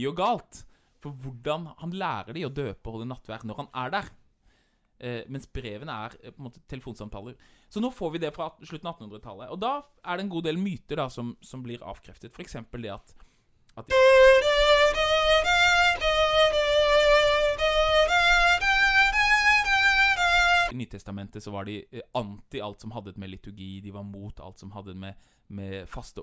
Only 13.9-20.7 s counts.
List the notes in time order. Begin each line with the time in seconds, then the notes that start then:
13.90 C5
14.41 D5
14.94 D#5
15.43 F5
16.00 D#5
16.52 D5
17.58 D#5
18.08 F5
18.60 G5
19.12 G#5
19.64 G5
20.16 F5